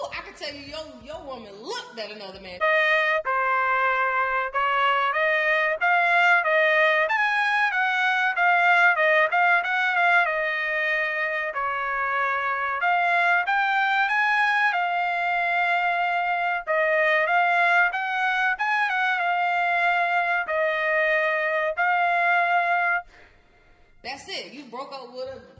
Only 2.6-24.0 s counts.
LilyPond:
\new Staff \with { instrumentName = "trumpet" } { \time 4/4 \tempo 4 = 94 dis''4 c''2 cis''4 | dis''4 f''4 dis''4 gis''4 | fis''4 f''4 dis''8 f''8 fis''8 f''8 | dis''2 cis''2 |
f''4 g''4 gis''4 f''4~ | f''2 dis''4 f''4 | fis''4 gis''8 fis''8 f''2 | dis''2 f''2 | }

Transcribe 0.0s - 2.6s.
I can tell you, your your woman looked at another man.